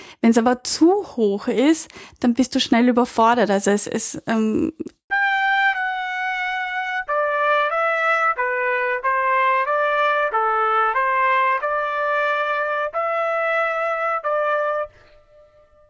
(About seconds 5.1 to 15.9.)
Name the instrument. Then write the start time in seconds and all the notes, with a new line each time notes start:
trumpet
5.10 G5
5.75 F#5
7.07 D5
7.70 E5
8.36 B4
9.03 C5
9.66 D5
10.32 A4
10.94 C5
11.61 D5
12.93 E5
14.23 D5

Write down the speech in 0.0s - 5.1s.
Wenn es aber zu hoch ist, dann bist du schnell überfordert. Also es, es ähm,